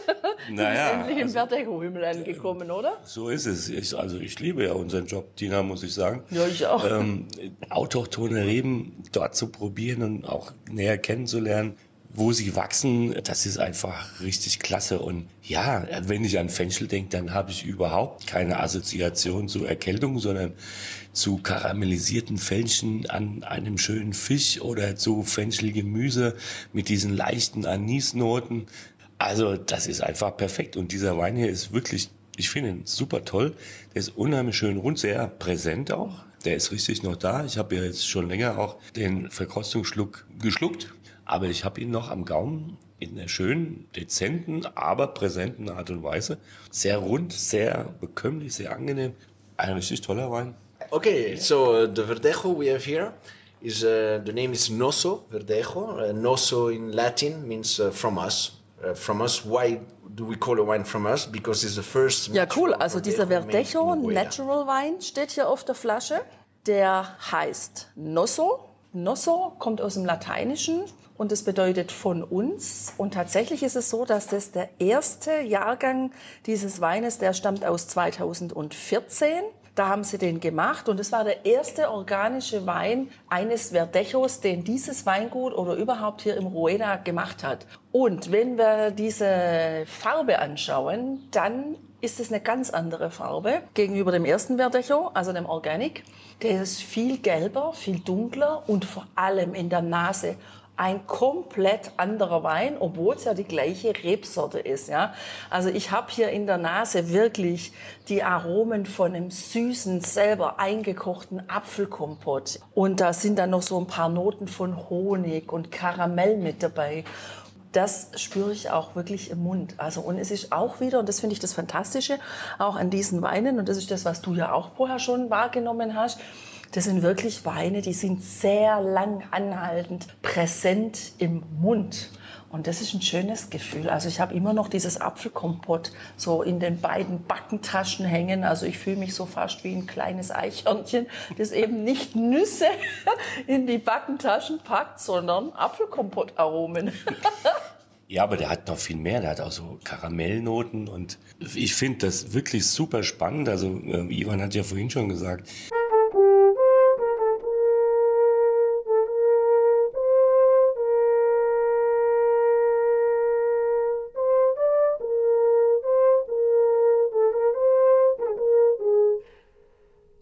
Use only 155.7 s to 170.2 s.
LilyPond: \new Staff \with { instrumentName = "horn" } { \time 4/4 \tempo 4 = 142 ais'8 a'8 g'4 c''4 ais'8 a'8 | ais'2.~ ais'8 a'8 | ais'2 c''2 | ais'1~ |
ais'1 | c''4 d''4 ais'2 | c''4 ais'2 a'8 ais'8 | c''4. ais'16 gis'16 ais'4 gis'4 | }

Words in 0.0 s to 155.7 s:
du Naja, bist endlich im also- Verdecho-Himmel angekommen, oder? So ist es. Ich, also ich liebe ja unseren Job, Tina, muss ich sagen. Ja, ich auch. Ähm, autochtone Reben dort zu probieren und auch näher kennenzulernen, wo sie wachsen, das ist einfach richtig klasse. Und ja, wenn ich an Fenchel denke, dann habe ich überhaupt keine Assoziation zu Erkältung, sondern zu karamellisierten Fenchel an einem schönen Fisch oder zu Fenchelgemüse mit diesen leichten Anisnoten. Also das ist einfach perfekt. Und dieser Wein hier ist wirklich, ich finde ihn super toll. Der ist unheimlich schön rund, sehr präsent auch. Der ist richtig noch da. Ich habe ja jetzt schon länger auch den Verkostungsschluck geschluckt. Aber ich habe ihn noch am Gaumen in einer schönen, dezenten, aber präsenten Art und Weise. Sehr rund, sehr bekömmlich, sehr angenehm. Ein richtig toller Wein. Okay, so the Verdejo we have here is uh, the name is Nosso Verdejo. Uh, Nosso in Latin means uh, from us. Uh, from us. Why do we call a wine from us? Because it's the first. Ja, cool. Also dieser Huelva. Natural Wein steht hier auf der Flasche. Der heißt Nosso. Nosso kommt aus dem Lateinischen und es bedeutet von uns. Und tatsächlich ist es so, dass das der erste Jahrgang dieses Weines, der stammt aus 2014. Da haben sie den gemacht und es war der erste organische Wein eines Verdechos, den dieses Weingut oder überhaupt hier im Rueda gemacht hat. Und wenn wir diese Farbe anschauen, dann ist es eine ganz andere Farbe gegenüber dem ersten Verdecho, also dem Organic. Der ist viel gelber, viel dunkler und vor allem in der Nase ein komplett anderer Wein, obwohl es ja die gleiche Rebsorte ist. Ja? Also ich habe hier in der Nase wirklich die Aromen von einem süßen, selber eingekochten Apfelkompott. Und da sind dann noch so ein paar Noten von Honig und Karamell mit dabei das spüre ich auch wirklich im Mund. Also, und es ist auch wieder, und das finde ich das Fantastische, auch an diesen Weinen, und das ist das, was du ja auch vorher schon wahrgenommen hast, das sind wirklich Weine, die sind sehr lang anhaltend präsent im Mund. Und das ist ein schönes Gefühl. Also ich habe immer noch dieses Apfelkompott so in den beiden Backentaschen hängen. Also ich fühle mich so fast wie ein kleines Eichhörnchen, das eben nicht Nüsse in die Backentaschen packt, sondern Apfelkompott-Aromen. Ja, aber der hat noch viel mehr. Der hat auch so Karamellnoten und ich finde das wirklich super spannend. Also äh, Ivan hat ja vorhin schon gesagt,